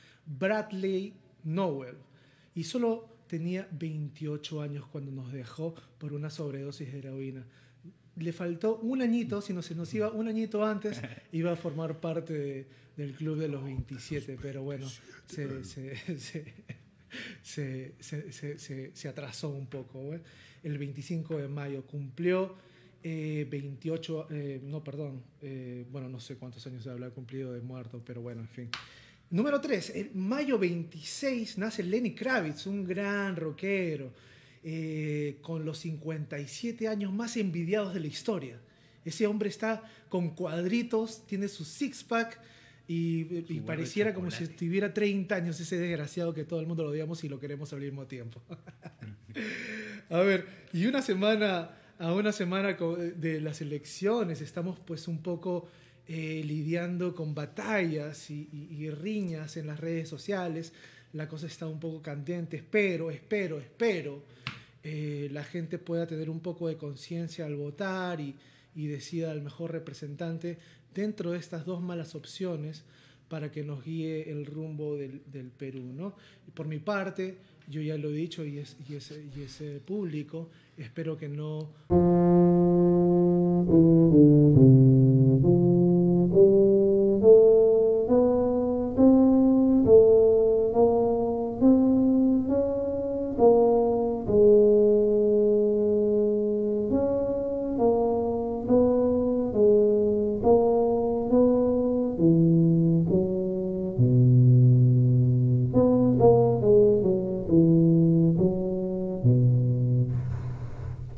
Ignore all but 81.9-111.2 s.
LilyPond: \new Staff \with { instrumentName = "tuba" } { \time 4/4 \tempo 4 = 68 f2 e8 d8 c4 | f4 g4 a4 b4 | c'4 a4 ais4 c'4 | cis'4 ais4 gis2~ |
gis4 cis'4 ais4 b4 | gis4 ais4 b4 e4 | fis4 b,2 b8 ais8 | gis8 fis8 e4 fis4 b,4 | }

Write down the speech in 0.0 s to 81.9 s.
Bradley Nowell. Y solo tenía 28 años cuando nos dejó por una sobredosis de heroína. Le faltó un añito, si no se nos iba un añito antes, iba a formar parte de- del club de los 27, pero bueno, se, se- se- se, se- se- se- se atrasó un poco. ¿eh? El 25 de mayo cumplió eh, 28, eh, no, perdón, eh, bueno, no sé cuántos años habrá cumplido de muerto, pero bueno, en fin. Número 3, el mayo 26 nace Lenny Kravitz, un gran rockero, eh, con los 57 años más envidiados de la historia. Ese hombre está con cuadritos, tiene su six-pack y, y pareciera como si tuviera 30 años, ese desgraciado que todo el mundo lo odiamos y lo queremos al mismo tiempo. A ver, y una semana, a una semana de las elecciones, estamos pues un poco eh, lidiando con batallas y, y- riñas en las redes sociales. La cosa está un poco candente. Espero, espero, espero eh, la gente pueda tener un poco de conciencia al votar y, y decida al mejor representante dentro de estas dos malas opciones para que nos guíe el rumbo del, Perú. ¿no? Por mi parte, yo ya lo he dicho y es, y, y es, eh, público, espero que no